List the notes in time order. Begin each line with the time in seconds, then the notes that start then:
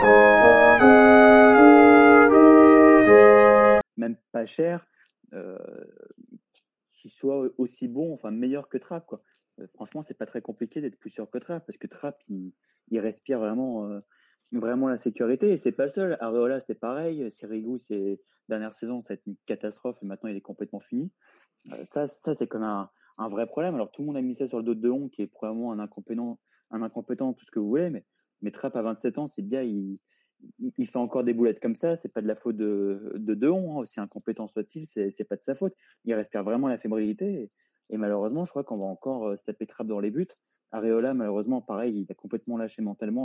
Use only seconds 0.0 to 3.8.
0.00 G#3 D#4 C5 G#5
0.41 A#3 D5
0.79 C4 G#4 D#5 F#5
1.53 D4 A#4 F5
2.29 D#4 G4 D#5
3.05 G#3 G#4 C5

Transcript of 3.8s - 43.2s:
même pas cher, euh, qui soit aussi bon, enfin meilleur que Trapp. Quoi. Euh, franchement, c'est pas très compliqué d'être plus sûr que Trapp parce que Trapp, il, il respire vraiment, euh, vraiment la sécurité. Et c'est pas seul. Areola, c'était pareil. Sirigu, c'est dernière saison, ça a été une catastrophe et maintenant il est complètement fini. ça, ça c'est comme un, un vrai problème. Alors tout le monde a mis ça sur le dos de Dehon, qui est probablement un incompétent, un incompétent, tout ce que vous voulez, mais mais Trapp à 27 ans, c'est bien, il, il, fait encore des boulettes comme ça, c'est pas de la faute de, de Deon, hein, aussi incompétent soit-il, c'est, pas de sa faute. Il respire vraiment la fébrilité et, malheureusement, je crois qu'on va encore euh, se taper trappe dans les buts. Areola, malheureusement, pareil, il a complètement lâché mentalement.